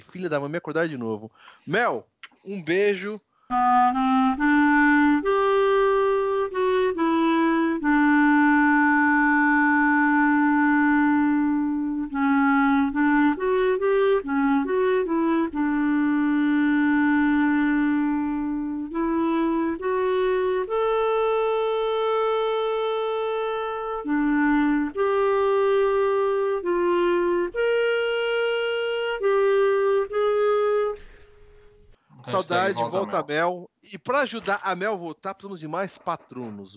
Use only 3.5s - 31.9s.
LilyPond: \new Staff \with { instrumentName = "clarinet" } { \time 4/4 \tempo 4 = 70 b8 c'8 d'4 g'4. fis'8 | e'4 d'2.~ | d'2 cis'4 d'8 fis'8 | g'8 cis'8 fis'8 e'8 d'2~ |
d'2 e'4 fis'4 | a'1 | d'4 g'2 f'4 | ais'2 g'4 gis'4 | }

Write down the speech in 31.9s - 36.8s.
Saudade, volta, volta Mel. Mel. E para ajudar a Mel a voltar, precisamos de mais patronos.